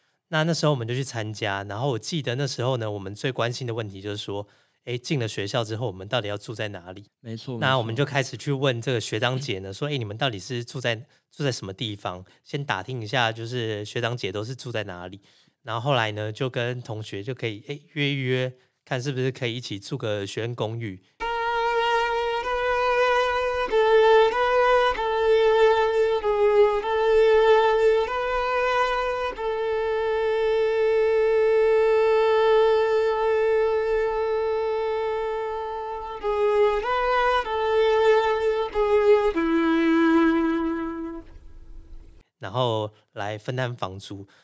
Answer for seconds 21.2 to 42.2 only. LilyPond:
\new Staff \with { instrumentName = "violin" } { \time 4/4 \tempo 4 = 96 ais'2 b'2 | a'4 b'4 a'2 | gis'4 a'2 b'4~ | b'4 a'2.~ |
a'1~ | a'1 | gis'4 b'4 a'2 | gis'4 e'2. | }